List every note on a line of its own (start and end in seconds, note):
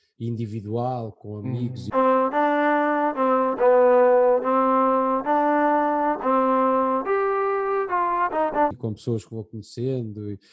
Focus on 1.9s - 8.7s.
1.92 2.31 C4
2.31 3.15 D4
3.15 3.57 C4
3.58 4.42 B3
4.42 5.24 C4
5.24 6.18 D4
6.22 7.05 C4
7.05 7.88 G4
7.88 8.30 F4
8.31 8.52 D#4
8.54 8.71 D4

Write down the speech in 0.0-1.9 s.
individual, com amigos uhum.